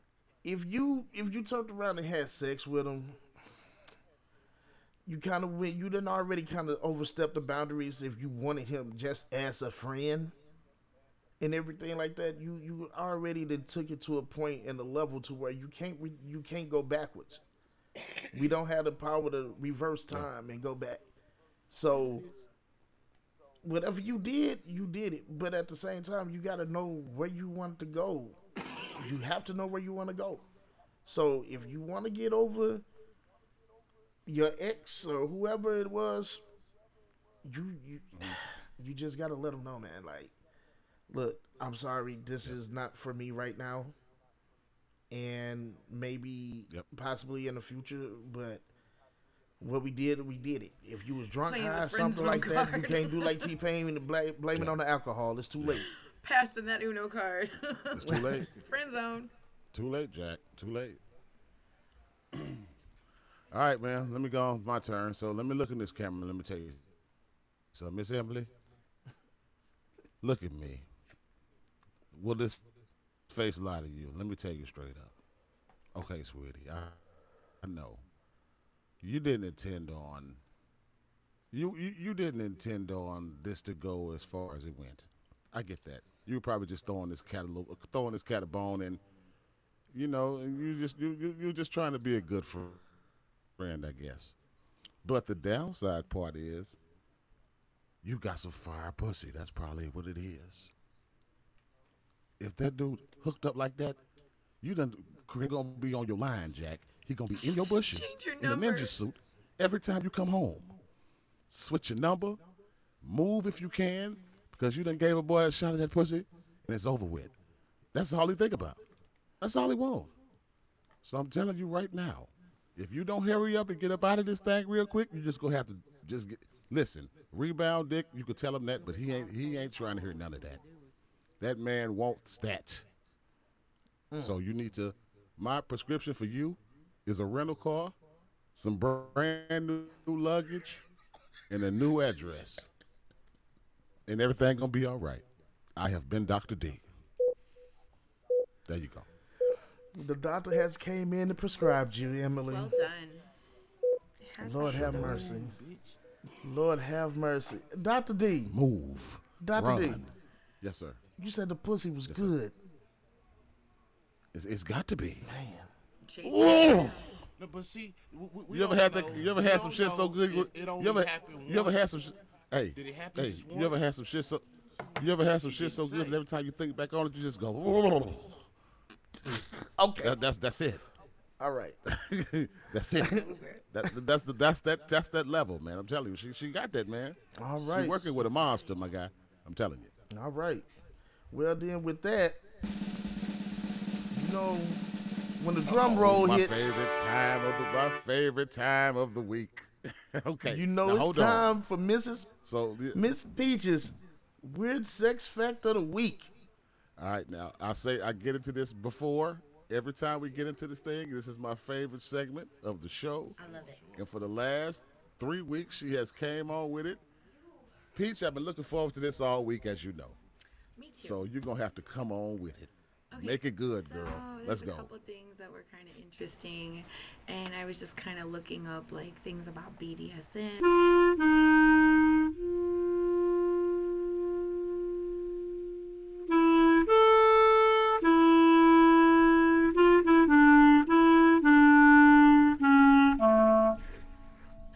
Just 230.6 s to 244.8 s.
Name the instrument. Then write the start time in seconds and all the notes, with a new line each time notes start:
clarinet
230.60 F4
231.16 D#4
232.30 F4
236.28 E4
236.86 A4
238.01 E4
239.74 F4
240.03 E4
240.26 D4
240.87 E4
241.41 D4
242.59 C#4
243.18 A3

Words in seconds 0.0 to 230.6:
if you if you turned around and had sex with him, you kind of went. You didn't already kind of overstep the boundaries. If you wanted him just as a friend and everything like that, you you already then took it to a point and a level to where you can't re, you can't go backwards. We don't have the power to reverse time and go back. So whatever you did, you did it. But at the same time, you got to know where you want to go. You have to know where you want to go. So if you want to get over your ex or whoever it was, you you you just got to let them know, man. Like, look, I'm sorry, this is not for me right now. and maybe Yep. possibly in the future. But what we did, we did it. If you was drunk, Playing the high, friend something zone like that, you can't do like T Pain and blame, blame it on the alcohol. It's too late. Passing that Uno card. It's too late. Friend zone. Too late, Jack. Too late. All right, man. Let me go on my turn. So let me look in this camera. Let me tell you. So, Miss Emily, look at me. Will this face lie to you? Let me tell you straight up. Okay, sweetie. I, I know. You didn't intend on. You, you you didn't intend on this to go as far as it went. I get that. You were probably just throwing this cat a throwing this cat a bone, and you know, and you just you you you're just trying to be a good friend, I guess. But the downside part is, you got some fire pussy. That's probably what it is. If that dude hooked up like that, you done gonna be on your line, Jack. He gonna be in your bushes your in a ninja suit every time you come home. Switch your number, move if you can, because you done gave a boy a shot at that pussy, and it's over with. That's all he think about. That's all he want. So I'm telling you right now, if you don't hurry up and get up out of this thing real quick, you just gonna have to just get listen. Rebound dick, you could tell him that, but he ain't he ain't trying to hear none of that. That man wants that. So you need to. My prescription for you is a rental car, some brand new luggage, and a new address, and everything gonna be all right. I have been Dr. D. There you go. The doctor has came in and prescribed you, Emily. Well done. Has Lord have mercy. Lord have mercy. Dr. D, Move. Dr. D. Yes, sir. you said the pussy was good. It's, it's got to be. Jason. No, but see, we, we- we You ever had know- that? You ever we had some don't shit so good? if with- It only you ever? happened You ever had some? sh- Hey, Did it happen Hey, just you ever had some shit so? You ever had some shit so good that every time you think back on it, you just go. Okay. That- that's that's it. All right. That's it. that, that's the that's that that's that level, man. I'm telling you, she she got that, man. All right. She working with a monster, my guy. I'm telling you. All right. Well, then with that, you know, when the drum roll Oh, my hits, favorite time of the my favorite time of the week. okay, you know now it's hold on. time for Mrs. So Miss Peaches weird sex fact of the week. All right, now I say I get into this before. Every time we get into this thing, this is my favorite segment of the show. I love it. And for the last three weeks, she has came on with it. Peach, I've been looking forward to this all week, as you know. Me too. So you're gonna have to come on with it. Okay, Make it good, so girl. Let's go. a couple things that were kind of interesting, and I was just kind of looking up like things about BDSM,